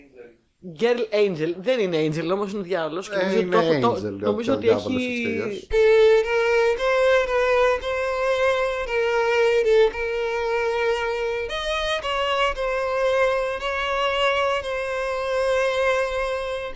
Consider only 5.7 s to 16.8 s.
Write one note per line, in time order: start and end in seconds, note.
5.71 6.23 A4
6.23 6.76 A#4
6.77 7.26 C5
7.26 7.79 B4
7.81 8.86 C5
8.86 9.64 A#4
9.64 9.90 A4
9.92 11.48 A#4
11.48 12.01 D#5
12.02 12.54 C#5
12.55 13.60 C5
13.60 14.62 C#5
14.62 16.73 C5